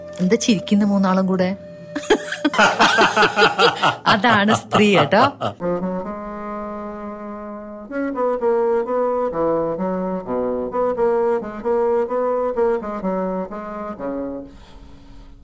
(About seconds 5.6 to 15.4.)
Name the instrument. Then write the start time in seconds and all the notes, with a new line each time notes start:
bassoon
5.60 F3
5.80 F#3
6.03 G#3
7.88 C#4
8.14 B3
8.40 A#3
8.84 B3
9.31 E3
9.77 F#3
10.24 B2
10.70 B3
10.96 A#3
11.40 G#3
11.62 A#3
12.07 B3
12.55 A#3
12.81 G#3
13.01 F#3
13.49 G#3
13.97 C#3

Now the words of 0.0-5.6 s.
എന്താ ചിരിക്കുന്ന മൂന്നാളും കൂടെ അതാണ് സ്ത്രീ കേട്ടോ